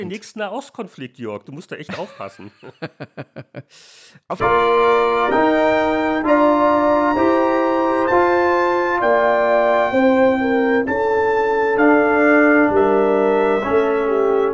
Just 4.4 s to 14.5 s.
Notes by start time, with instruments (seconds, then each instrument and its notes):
4.40 tuba A#3, trombone F4, horn A#4, trumpet D5
5.31 trombone D#4, tuba D#4, trumpet G5
6.23 tuba D4, trombone F4, horn D5, trumpet A#5
7.14 tuba E4, trombone G4, horn C5
8.07 tuba F4, trombone F4, trumpet A5
9.00 tuba A#3, horn D5, trumpet G5
9.92 tuba C4, trombone E4, horn C5
10.41 horn A#4
10.86 tuba C#4, horn A4, trumpet A5
11.77 tuba D4, trombone D4, trumpet F5
12.69 tuba G3, horn A#4, trumpet E5
13.63 tuba A3, trombone C#4, horn A4
14.07 horn G4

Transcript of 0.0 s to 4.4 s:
den nächsten Nahostkonflikt, Jörg. Du musst da echt aufpassen. Auf